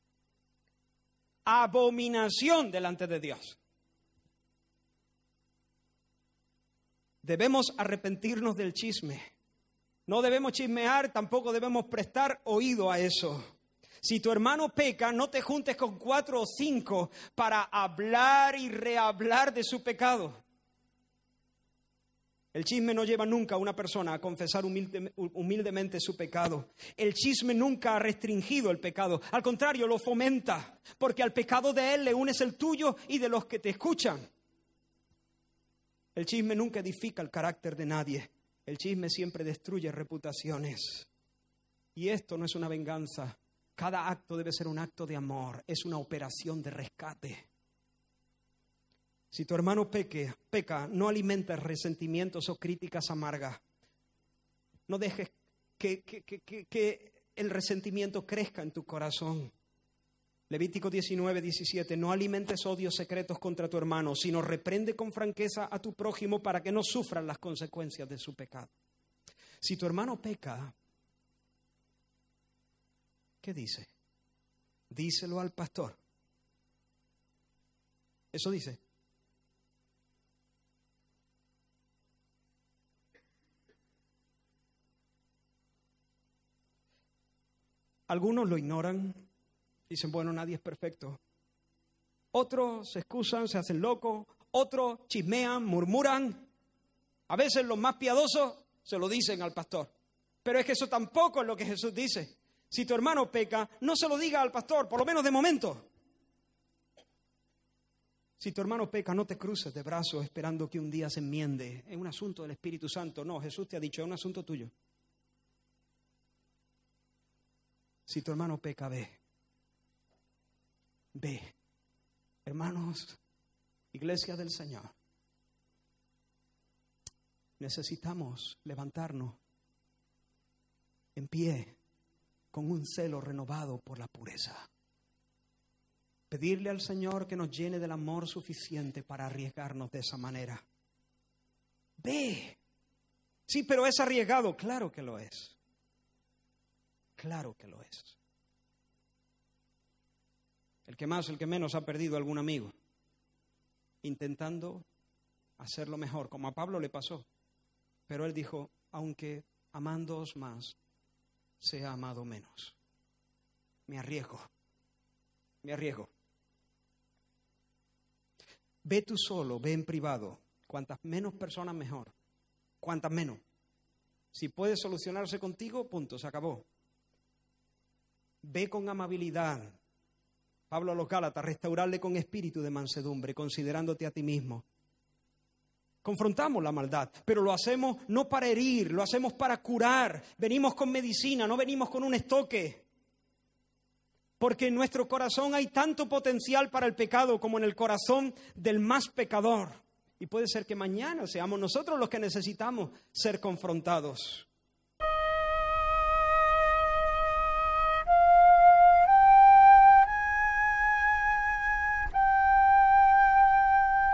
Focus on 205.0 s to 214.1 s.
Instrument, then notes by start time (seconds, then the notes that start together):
flute
205.00 D#5
208.05 F5
209.06 G5
210.04 G#5
212.12 G5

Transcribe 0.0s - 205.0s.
Abominación delante de Dios. Debemos arrepentirnos del chisme. No debemos chismear, tampoco debemos prestar oído a eso. Si tu hermano peca, no te juntes con cuatro o cinco para hablar y rehablar de su pecado. El chisme no lleva nunca a una persona a confesar humildemente su pecado. El chisme nunca ha restringido el pecado. Al contrario, lo fomenta, porque al pecado de él le unes el tuyo y de los que te escuchan. El chisme nunca edifica el carácter de nadie. El chisme siempre destruye reputaciones. Y esto no es una venganza. Cada acto debe ser un acto de amor. Es una operación de rescate. Si tu hermano peque, peca, no alimentes resentimientos o críticas amargas. No dejes que, que el resentimiento crezca en tu corazón. Levítico 19, 17, no alimentes odios secretos contra tu hermano, sino reprende con franqueza a tu prójimo para que no sufran las consecuencias de su pecado. Si tu hermano peca, ¿qué dice? Díselo al pastor. Eso dice. Algunos lo ignoran, dicen, bueno, nadie es perfecto. Otros se excusan, se hacen locos, otros chismean, murmuran. A veces los más piadosos se lo dicen al pastor. Pero es que eso tampoco es lo que Jesús dice. Si tu hermano peca, no se lo diga al pastor, por lo menos de momento. Si tu hermano peca, no te cruces de brazos esperando que un día se enmiende. Es un asunto del Espíritu Santo. No, Jesús te ha dicho, es un asunto tuyo. Si tu hermano peca, ve. Ve. Hermanos, iglesia del Señor, necesitamos levantarnos en pie con un celo renovado por la pureza. Pedirle al Señor que nos llene del amor suficiente para arriesgarnos de esa manera. Ve. Sí, pero es arriesgado. Claro que lo es. Claro que lo es. El que más, el que menos ha perdido algún amigo, intentando hacerlo mejor, como a Pablo le pasó. Pero él dijo, aunque amándoos más, sea amado menos. Me arriesgo, me arriesgo. Ve tú solo, ve en privado. Cuantas menos personas, mejor. Cuantas menos. Si puede solucionarse contigo, punto, se acabó. Ve con amabilidad. Pablo a los Gálatas, restaurarle con espíritu de mansedumbre, considerándote a ti mismo. Confrontamos la maldad, pero lo hacemos no para herir, lo hacemos para curar. Venimos con medicina, no venimos con un estoque. Porque en nuestro corazón hay tanto potencial para el pecado como en el corazón del más pecador. Y puede ser que mañana seamos nosotros los que necesitamos ser confrontados.